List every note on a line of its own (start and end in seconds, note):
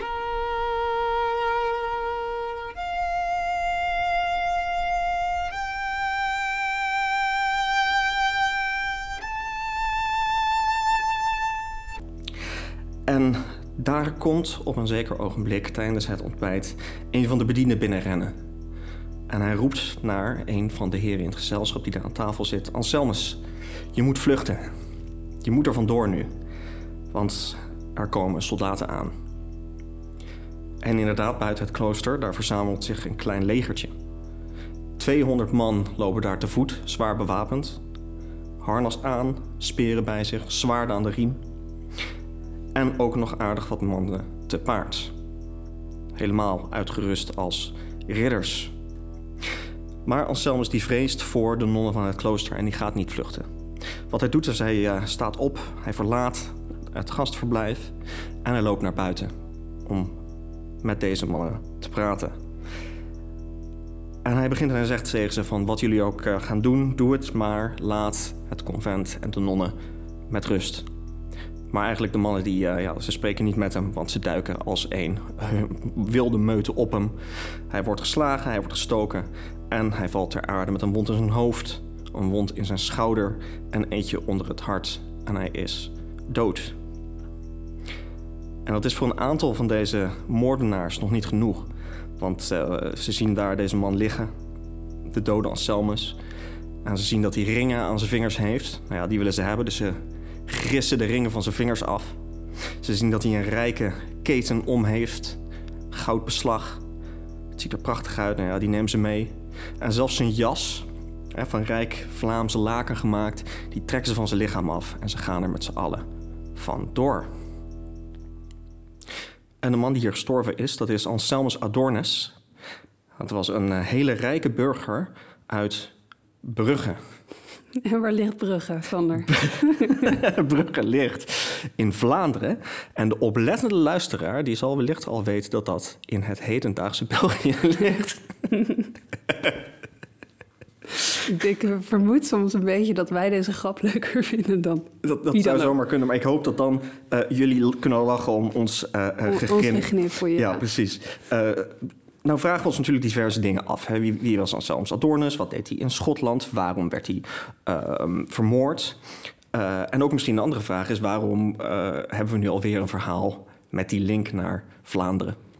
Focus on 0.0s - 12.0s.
0.00 2.74 A#4
2.74 5.51 F5
5.51 9.20 G5
9.21 11.98 A5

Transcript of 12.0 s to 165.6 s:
En daar komt op een zeker ogenblik tijdens het ontbijt een van de bedienden binnenrennen. En hij roept naar een van de heren in het gezelschap die daar aan tafel zit: Anselmus, je moet vluchten. Je moet er vandoor nu, want er komen soldaten aan. En inderdaad, buiten het klooster, daar verzamelt zich een klein legertje. 200 man lopen daar te voet, zwaar bewapend. Harnas aan, speren bij zich, zwaarden aan de riem. En ook nog aardig wat mannen te paard. Helemaal uitgerust als ridders. Maar Anselmus die vreest voor de nonnen van het klooster en die gaat niet vluchten. Wat hij doet is hij uh, staat op, hij verlaat het gastverblijf en hij loopt naar buiten om met deze mannen te praten. En hij begint en hij zegt tegen ze van wat jullie ook uh, gaan doen, doe het, maar laat het convent en de nonnen met rust. Maar eigenlijk de mannen die, uh, ja, ze spreken niet met hem, want ze duiken als één. wilde meuten op hem. Hij wordt geslagen, hij wordt gestoken en hij valt ter aarde met een wond in zijn hoofd, een wond in zijn schouder en eentje onder het hart. En hij is dood. En dat is voor een aantal van deze moordenaars nog niet genoeg. Want uh, ze zien daar deze man liggen, de dode Anselmus. En ze zien dat hij ringen aan zijn vingers heeft. Nou ja, die willen ze hebben, dus ze grissen de ringen van zijn vingers af. Ze zien dat hij een rijke keten om heeft, goudbeslag. Het ziet er prachtig uit, nou ja, die nemen ze mee. En zelfs zijn jas, hè, van rijk Vlaamse laken gemaakt, die trekken ze van zijn lichaam af en ze gaan er met z'n allen van door. En de man die hier gestorven is, dat is Anselmus Adornes. Dat was een eh, hele rijke burger uit Brugge. En waar ligt Brugge, Sander? Brugge ligt in Vlaanderen. En de oplettende luisteraar die zal wellicht al weten dat dat in het hedendaagse België ligt. Ik vermoed soms een beetje dat wij deze grap leuker vinden dan. Dat, dat zou zomaar kunnen, maar ik hoop dat dan uh, jullie kunnen lachen om ons uh, gegnip. voor je. Ja, precies. Nou vragen we ons natuurlijk diverse dingen af. Hè. Wie, wie, was Anselmus Adornus? Wat deed hij in Schotland? Waarom werd hij uh, vermoord? Uh, en ook misschien een andere vraag is... waarom uh, hebben we nu alweer een verhaal met die link naar Vlaanderen?